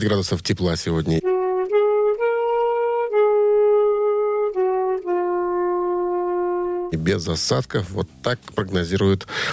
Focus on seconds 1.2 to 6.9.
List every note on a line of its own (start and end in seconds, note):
1.20 1.68 F#4
1.68 2.16 G#4
2.17 3.09 A#4
3.09 4.52 G#4
4.52 4.99 F#4
5.01 6.92 F4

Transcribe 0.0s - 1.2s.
градусов тепла сегодня